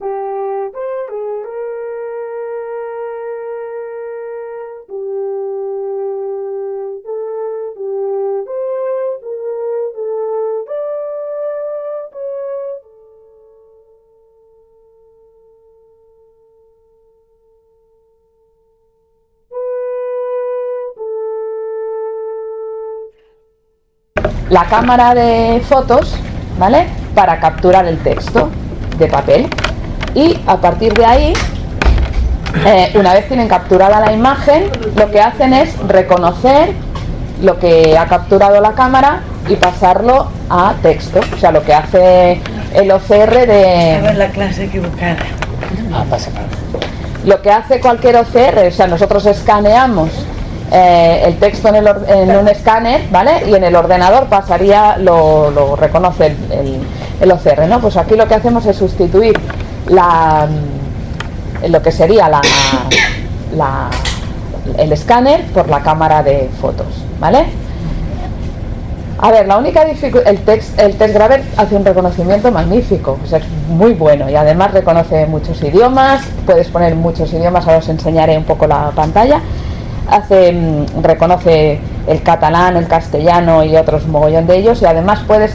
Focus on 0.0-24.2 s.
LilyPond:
\new Staff \with { instrumentName = "horn" } { \time 4/4 \tempo 4 = 83 g'4 c''8 gis'8 ais'2~ | ais'2~ ais'8. g'4~ g'16~ | g'4.~ g'16 a'4 g'4 c''16~ | c''8. ais'4 a'4 d''4~ d''16~ |
d''8. cis''4 a'2~ a'16~ | a'1~ | a'2. b'4~ | b'4 a'2. | }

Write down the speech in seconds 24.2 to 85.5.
la cámara de fotos, ¿vale? Para capturar el texto de papel. Y a partir de ahí, eh, una vez tienen capturada la imagen, lo que hacen es reconocer lo que ha capturado la cámara y pasarlo a texto. O sea, lo que hace el OCR Estaba en de... la clase equivocada. Ah, pasa. Lo que hace cualquier OCR, o sea, nosotros escaneamos eh, el texto en, el or- en un escáner, ¿vale? Y en el ordenador pasaría, lo, lo reconoce el, el- el OCR, ¿no? Pues aquí lo que hacemos es sustituir la, mm, lo que sería la, el escáner por la cámara de fotos, ¿vale? A ver, la única dificultad, el text, el test Graver hace un reconocimiento magnífico, es muy bueno y además reconoce muchos idiomas, puedes poner muchos idiomas, ahora os enseñaré un poco la pantalla. Hace, mm, reconoce el catalán, el castellano y otros mogollón de ellos y además puedes